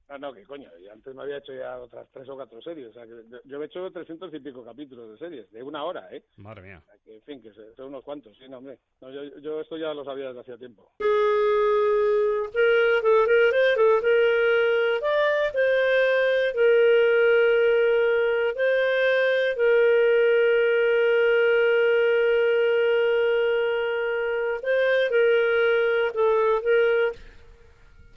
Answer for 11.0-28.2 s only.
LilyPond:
\new Staff \with { instrumentName = "clarinet" } { \time 4/4 \tempo 4 = 119 gis'2. ais'4 | a'8 ais'8 c''8 a'8 ais'2 | d''4 c''2 ais'4~ | ais'2. c''4~ |
c''4 ais'2.~ | ais'1~ | ais'2. c''4 | ais'2 a'4 ais'4 | }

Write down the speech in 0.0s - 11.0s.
Ah, no, que coño, antes me había hecho ya otras tres o cuatro series. O sea, que yo he hecho trescientos y pico capítulos de series, de una hora, ¿eh? Madre mía. que, en fin, que son unos cuantos, sí, no, hombre. yo, esto ya lo sabía desde hacía tiempo.